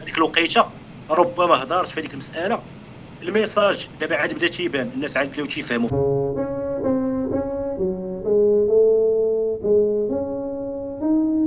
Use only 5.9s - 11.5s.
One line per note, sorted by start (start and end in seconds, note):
5.90 6.35 C#3
6.35 6.82 C#4
6.83 7.29 C4
7.31 7.77 C#4
7.77 8.24 F#3
8.24 8.67 G#3
8.67 9.60 A3
9.63 10.09 G#3
10.09 11.01 C#4
11.01 11.46 D#4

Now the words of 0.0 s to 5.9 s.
هذيك الوقيتة ربما هضرت في هذيك المسألة. ال message دابا عاد بدا تيبان الناس عاد بداو تيفهموا